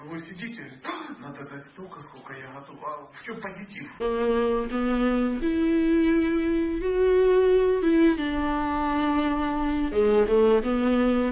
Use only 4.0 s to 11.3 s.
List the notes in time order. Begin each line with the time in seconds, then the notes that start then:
4.00 A#3
4.70 B3
5.41 E4
6.81 F#4
7.82 E4
8.17 D4
9.91 G#3
10.27 A3
10.63 B3